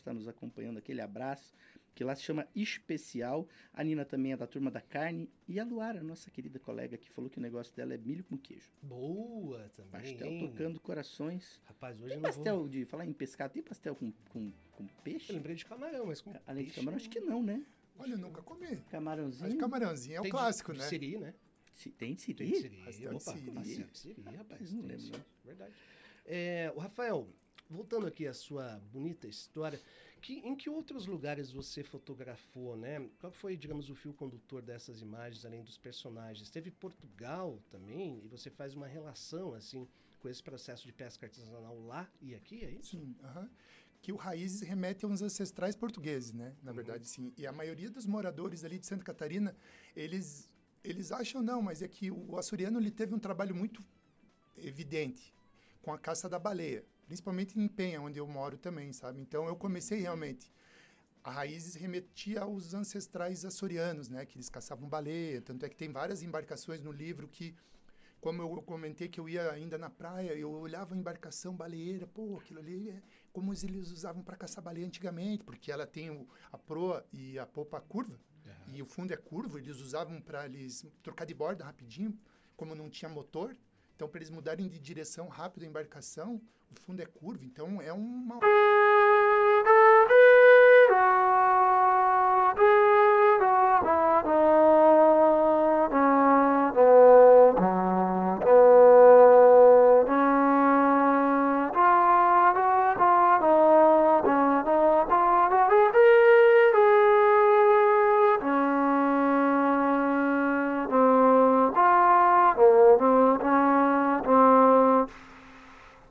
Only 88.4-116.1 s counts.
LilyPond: \new Staff \with { instrumentName = "trombone" } { \time 4/4 \tempo 4 = 72 gis'4. a'8 b'4 fis'4~ | fis'4 gis'4 fis'8 e'8 dis'4~ | dis'4 cis'4 b4 fis4 | b2 cis'2 |
f'4 fis'8 f'8 dis'4 cis'8 dis'8 | f'8 fis'16 gis'16 ais'4 gis'2 | cis'2. c'4 | f'4 ais8 c'8 cis'4 c'4 | }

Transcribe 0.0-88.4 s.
está nos acompanhando. Aquele abraço. Que lá se chama Especial. A Nina também é da turma da carne. E a Luara, nossa querida colega, que falou que o negócio dela é milho com queijo. Boa também. Pastel hein? tocando corações. Rapaz, hoje Tem pastel vou... de falar em pescado, tem pastel com, com, com peixe? Eu lembrei de camarão, mas com Além de peixe, camarão, acho que não, né? Olha, eu nunca comi. Acho Camarãozinho. que camarãozinho é o Tem de- clássico, de né? Siri, né? Se- Tem de Tem siri? de Siri. Opa, siri. Siri, rapaz. não tem lembro, não. Verdade. É, o Rafael, voltando aqui à sua bonita história, que, em que outros lugares você fotografou, né? Qual foi, digamos, o fio condutor dessas imagens, além dos personagens? Teve Portugal também, e você faz uma relação, assim, com esse processo de pesca artesanal lá e aqui, é isso? Sim, aham. Que o Raízes remete a uns ancestrais portugueses, né? Na Uhum. verdade, sim. E a maioria dos moradores ali de Santa Catarina, eles, eles acham não, mas é que o açoriano ele teve um trabalho muito evidente com a caça da baleia, principalmente em Penha, onde eu moro também, sabe? Então eu comecei realmente a Raízes remetia aos ancestrais açorianos, né? Que eles caçavam baleia. Tanto é que tem várias embarcações no livro que, como eu comentei que eu ia ainda na praia, eu olhava a embarcação baleeira, pô, aquilo ali é como eles usavam para caçar baleia antigamente, porque ela tem a proa e a popa curva, e o fundo é curvo, eles usavam para eles trocar de borda rapidinho, como não tinha motor. Então, para eles mudarem de direção rápido a embarcação, o fundo é curvo. Então, é uma